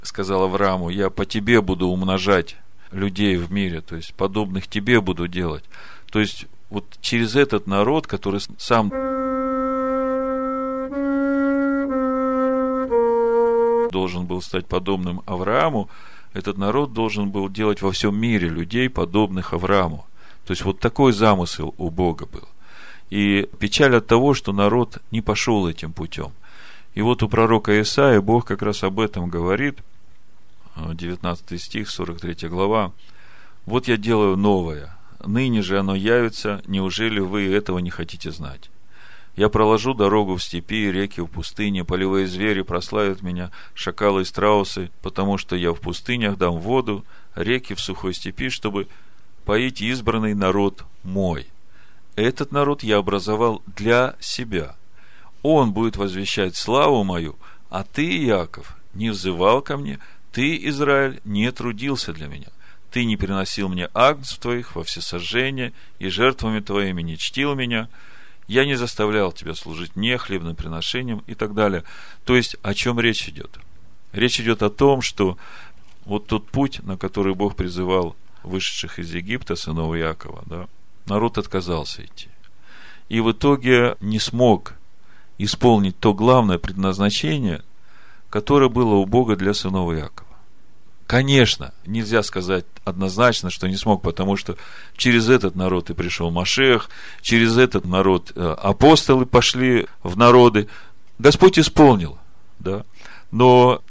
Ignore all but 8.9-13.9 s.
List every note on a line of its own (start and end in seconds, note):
8.90 10.89 C4
10.89 11.88 C#4
11.88 12.88 C4
12.89 13.89 A#3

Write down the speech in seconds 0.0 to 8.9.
сказал Аврааму, я по тебе буду умножать людей в мире, то есть подобных тебе буду делать. То есть вот через этот народ, который сам